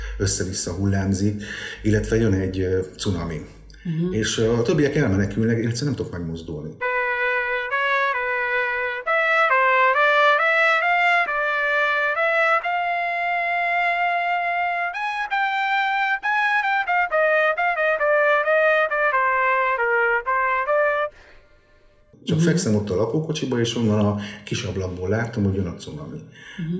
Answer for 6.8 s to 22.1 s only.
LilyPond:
\new Staff \with { instrumentName = "trumpet" } { \time 4/4 \tempo 4 = 134 b'2 cis''4 b'4~ | b'4 e''4 c''4 d''4 | e''4 f''4 d''2 | e''4 f''2.~ |
f''2~ f''16 gis''8. g''4~ | g''4 gis''4 g''8 f''8 dis''4 | f''8 dis''8 d''4 dis''4 d''8 c''8~ | c''4 ais'4 c''4 d''4 | }